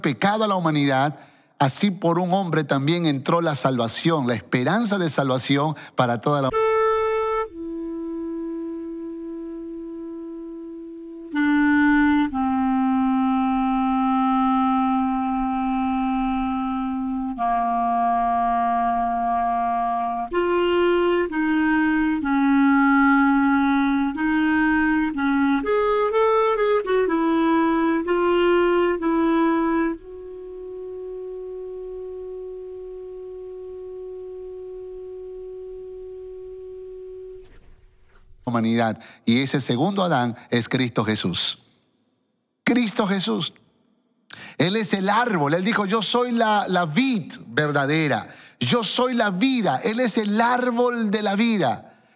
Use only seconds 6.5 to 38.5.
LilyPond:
\new Staff \with { instrumentName = "clarinet" } { \time 4/4 \tempo 4 = 62 a'4 e'2.~ | e'4 d'4 c'2~ | c'2.~ c'16 ais8.~ | ais2~ ais16 f'4 dis'8.~ |
dis'16 cis'2 dis'4 cis'8 gis'16~ | gis'16 a'8 gis'16 fis'16 e'4 f'4 e'8.~ | e'16 fis'2.~ fis'8.~ | fis'1 | }